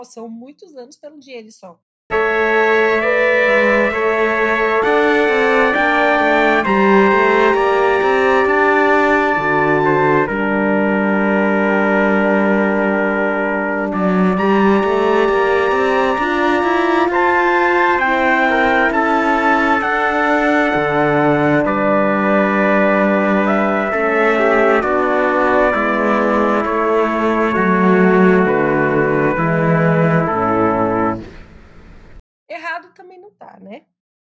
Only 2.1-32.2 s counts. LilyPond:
<<
  \new Staff \with { instrumentName = "trumpet" } { \time 4/4 \tempo 4 = 66 e''2. fis''4 | g''4 ais''2 a''4~ | a''4 g''2.~ | g''4. ais''2~ ais''8~ |
ais''8 a''4 g''4 a''4 fis''8~ | fis''4. d''2 e''8~ | e''4 d''2 cis''4~ | cis''4 b'2 a'4 | }
  \new Staff \with { instrumentName = "trumpet" } { \time 4/4 cis''4 d''4 cis''4 d''4~ | d''4 c''4 d''2~ | d''8 c''8 ais'2.~ | ais'4 d''2.~ |
d''8 c''4. ais'8 a'4.~ | a'4. b'2~ b'8 | a'8 g'8 fis'4 e'2 | fis'2 e'2 | }
  \new Staff \with { instrumentName = "horn" } { \time 4/4 a'4 b'4 a'2 | d'4 g'2. | fis'4 d'2.~ | d'4. g'2 f'8~ |
f'4. e'2 d'8~ | d'1 | cis'4 d'4 b4 a4~ | a2 gis4 cis'4 | }
  \new Staff \with { instrumentName = "cello" } { \time 4/4 a4. gis8 a4 d'8 c'8 | ais8 a8 g8 a8 ais8 c'8 d'4 | d4 g2.~ | g4 fis8 g8 a8 ais8 c'8 d'8 |
e'8 f'4 c'4 cis'4 d'8~ | d'8 d4 g2~ g8 | a4 b4 gis4 a4 | fis4 d4 e4 a,4 | }
>>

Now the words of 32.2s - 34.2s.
Errado também não tá, né?